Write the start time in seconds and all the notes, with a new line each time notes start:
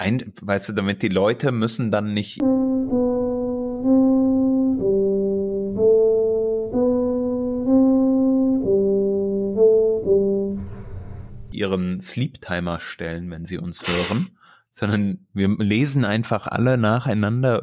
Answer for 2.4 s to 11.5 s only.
2.40 C4
2.90 B3
3.83 C4
4.79 G3
5.75 A3
6.72 B3
7.65 C4
8.63 G3
9.55 A3
10.05 G3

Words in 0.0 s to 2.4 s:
ein, weißt du, damit die Leute müssen dann nicht